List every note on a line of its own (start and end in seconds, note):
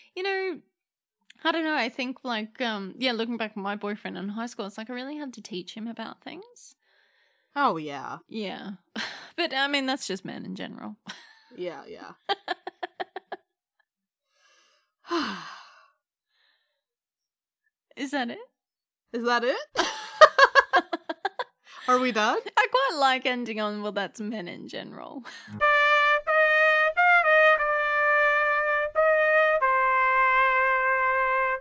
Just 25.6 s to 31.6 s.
25.60 26.22 D5
26.26 26.93 D#5
26.96 27.23 F5
27.23 27.57 D#5
27.58 28.92 D5
28.95 29.60 D#5
29.60 31.60 C5